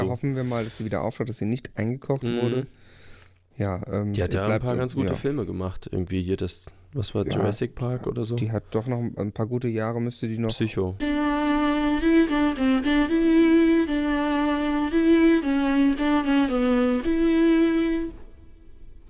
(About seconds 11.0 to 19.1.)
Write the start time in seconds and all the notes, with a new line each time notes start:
11.00 D4
12.01 E4
12.28 D4
12.56 C4
12.83 D4
13.09 E4
13.87 D4
14.91 E4
15.42 C#4
15.98 D4
16.24 C#4
16.48 B3
17.04 E4